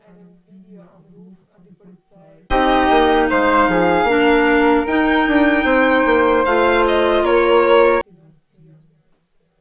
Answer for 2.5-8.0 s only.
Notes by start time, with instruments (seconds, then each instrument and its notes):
2.50 bassoon C4, clarinet D#4, flute G4, violin D#5
2.90 bassoon A#3
3.29 bassoon G#3, flute C5, violin F5
3.68 bassoon F3, flute G#4
4.03 bassoon A#3, clarinet D4
4.11 flute A#4
4.86 bassoon D#4, clarinet D#4, violin G5
5.27 bassoon D4
5.64 bassoon C4, flute C5
6.05 bassoon A#3
6.45 bassoon A3, clarinet F4, violin F5
6.87 violin D#5
7.22 bassoon A#3, flute A#4, violin C#5